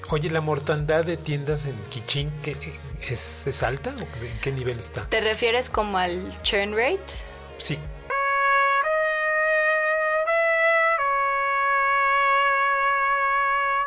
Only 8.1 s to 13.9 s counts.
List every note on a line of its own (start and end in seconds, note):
8.10 8.82 C#5
8.83 10.26 D#5
10.26 10.98 E5
10.98 13.87 C#5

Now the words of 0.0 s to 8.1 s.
Oye, ¿la mortandad de tiendas en Kichin es, es alta? ¿O ¿En qué nivel está? ¿Te refieres como al churn rate? Sí.